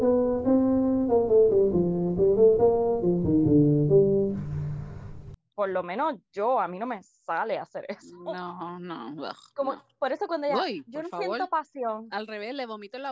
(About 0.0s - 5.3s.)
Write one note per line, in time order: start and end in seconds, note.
0.00 0.43 B3
0.44 1.09 C4
1.09 1.28 A#3
1.28 1.50 A3
1.50 1.71 G3
1.72 2.16 F3
2.17 2.36 G3
2.36 2.58 A3
2.58 3.02 A#3
3.02 3.23 F3
3.23 3.45 D#3
3.45 3.88 D3
3.88 4.31 G3